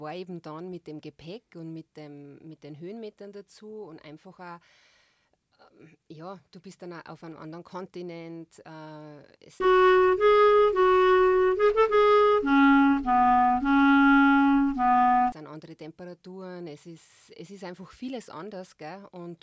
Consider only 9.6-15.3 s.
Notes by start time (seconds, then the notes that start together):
9.60 F#4
10.17 G#4
10.72 F#4
11.56 G#4
11.74 A4
11.89 G#4
12.42 C#4
13.04 B3
13.61 C#4
14.75 B3